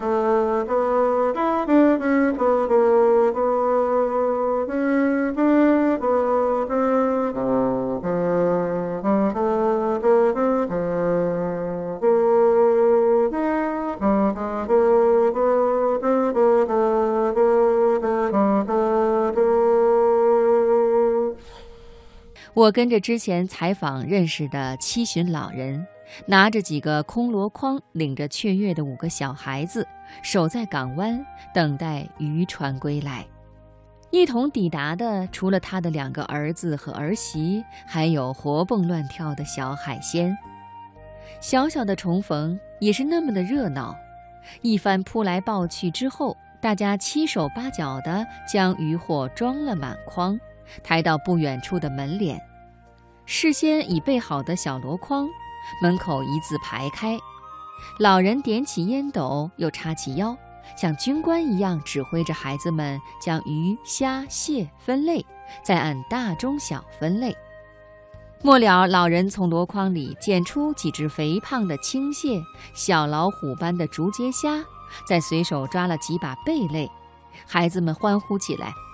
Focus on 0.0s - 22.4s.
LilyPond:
\new Staff \with { instrumentName = "bassoon" } { \time 4/4 \tempo 4 = 90 a4 b4 e'8 d'8 cis'8 b8 | ais4 b2 cis'4 | d'4 b4 c'4 c4 | f4. g8 a4 ais8 c'8 |
f2 ais2 | dis'4 g8 gis8 ais4 b4 | c'8 ais8 a4 ais4 a8 g8 | a4 ais2. | }